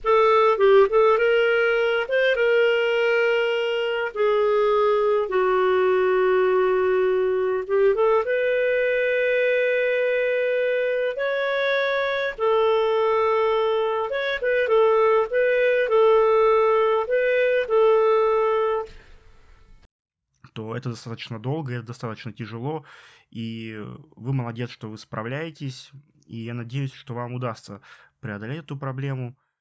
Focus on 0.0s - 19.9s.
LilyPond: \new Staff \with { instrumentName = "clarinet" } { \time 4/4 \tempo 4 = 102 a'4 g'8 a'8 ais'4. c''8 | ais'2. gis'4~ | gis'4 fis'2.~ | fis'4 g'8 a'8 b'2~ |
b'2. cis''4~ | cis''4 a'2. | cis''8 b'8 a'4 b'4 a'4~ | a'4 b'4 a'2 | }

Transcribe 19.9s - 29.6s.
то это достаточно долго, это достаточно тяжело, и вы молодец, что вы справляетесь, и я надеюсь, что вам удастся преодолеть эту проблему,